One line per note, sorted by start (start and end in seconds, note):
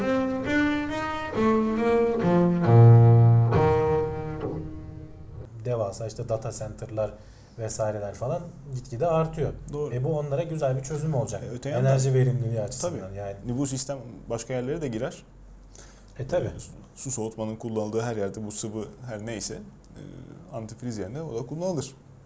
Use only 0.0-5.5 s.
0.00 0.44 C4
0.46 0.89 D4
0.89 1.33 D#4
1.35 1.77 A3
1.77 2.21 A#3
2.22 2.65 F3
2.65 3.53 A#2
3.54 4.42 D#3